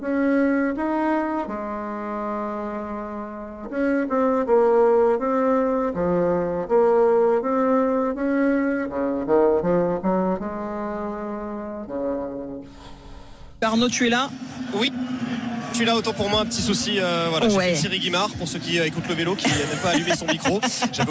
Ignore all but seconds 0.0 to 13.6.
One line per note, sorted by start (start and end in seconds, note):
0.00 0.74 C#4
0.76 1.47 D#4
1.47 3.69 G#3
3.69 4.06 C#4
4.09 4.46 C4
4.46 5.19 A#3
5.19 5.93 C4
5.94 6.68 F3
6.68 7.41 A#3
7.41 8.14 C4
8.14 8.88 C#4
8.89 9.26 C#3
9.26 9.62 D#3
9.62 9.99 F3
10.02 10.39 F#3
10.39 11.86 G#3
11.86 12.60 C#3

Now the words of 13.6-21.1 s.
Arnaud, tu es là? Oui. Je suis là autant pour moi un petit souci euh, voilà Ouais. j'ai Thierry Guimard pour ceux qui euh, écoutent le vélo qui n'aiment pas allumer son micro j'avais